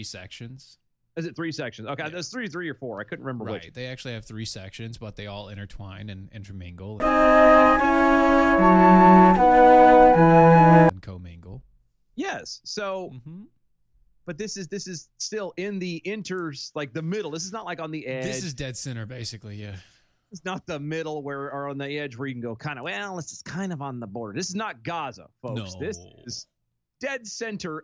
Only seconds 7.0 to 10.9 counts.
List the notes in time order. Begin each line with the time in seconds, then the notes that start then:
7.00 C4 D#4 D#5 G#5
7.79 C#4 E4 C#5
8.57 F#3 A5
9.35 B3 D#4 B4 F#5
10.12 E3 E4 G#5
10.54 D#4